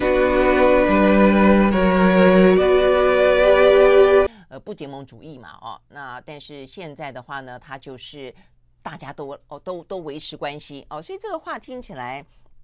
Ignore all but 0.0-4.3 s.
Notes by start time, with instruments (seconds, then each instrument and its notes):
0.00 cello B3, viola D4, violin F#4 B4
0.87 cello G3, violin B4
1.71 cello F#3, viola F#4, violin A#4 C#5
2.56 cello B3, violin B4 D5
3.42 viola G4